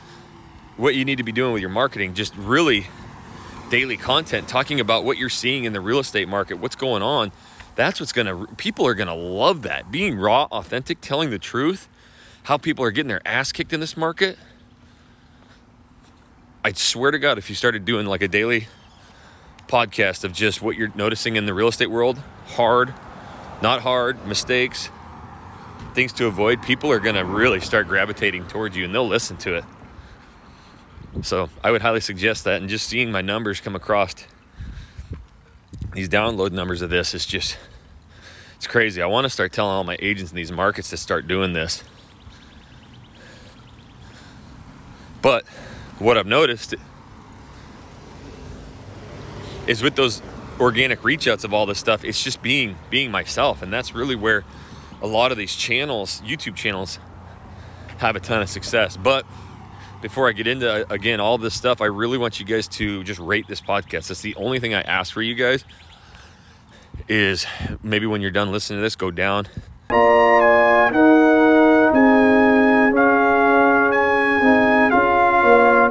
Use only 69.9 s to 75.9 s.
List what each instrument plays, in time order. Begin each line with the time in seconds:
69.90 tuba A#3, trombone F4, horn D5, trumpet A#5
70.40 trumpet G#5
70.90 tuba D#4, trombone D#4, horn A#4, trumpet F#5
71.92 tuba C4, horn G#4, trumpet G#5
72.90 trombone C#4, tuba C#4, trumpet F5
73.91 trumpet G#5
74.41 tuba C4, trombone D#4
74.90 tuba C#4, trombone F4, trumpet F5
75.40 tuba A#3, horn C#5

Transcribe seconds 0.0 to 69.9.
what you need to be doing with your marketing, just really daily content talking about what you're seeing in the real estate market, what's going on. That's what's gonna, people are gonna love that. Being raw, authentic, telling the truth, how people are getting their ass kicked in this market. I swear to God, if you started doing like a daily podcast of just what you're noticing in the real estate world hard, not hard, mistakes, things to avoid, people are going to really start gravitating towards you and they'll listen to it. So I would highly suggest that. And just seeing my numbers come across these download numbers of this is just, it's crazy. I want to start telling all my agents in these markets to start doing this. But what I've noticed is with those organic reach outs of all this stuff, it's just being being myself. And that's really where a lot of these channels, YouTube channels, have a ton of success. But before I get into again all this stuff, I really want you guys to just rate this podcast. That's the only thing I ask for you guys. Is maybe when you're done listening to this, go down,